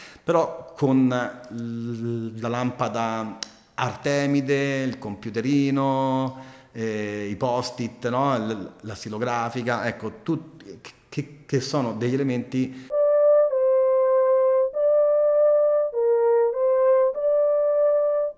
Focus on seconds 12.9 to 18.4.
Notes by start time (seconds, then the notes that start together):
12.90 D5
13.50 C5
14.73 D5
15.93 A#4
16.53 C5
17.14 D5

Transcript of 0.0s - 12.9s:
però con l- la lampada Artemide, il computerino, eh, i post-it, no? La stilografica, ecco, tut- che, che sono degli elementi